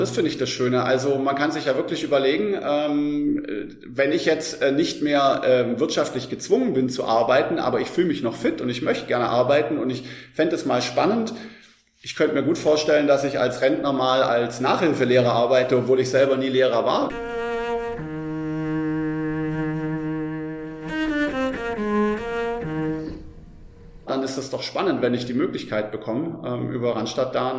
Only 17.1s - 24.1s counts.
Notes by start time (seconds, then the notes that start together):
17.10 A#3
17.98 D#3
20.88 D#4
21.09 D4
21.31 C4
21.55 A#3
21.76 G#3
22.18 A#3
22.63 D#3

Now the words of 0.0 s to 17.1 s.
Das finde ich das Schöne. Also man kann sich ja wirklich überlegen, ähm, äh, wenn ich jetzt äh, nicht mehr äh, wirtschaftlich gezwungen bin zu arbeiten, aber ich fühle mich noch fit und ich möchte gerne arbeiten und ich fände es mal spannend. Ich könnte mir gut vorstellen, dass ich als Rentner mal als Nachhilfelehrer arbeite, obwohl ich selber nie Lehrer war.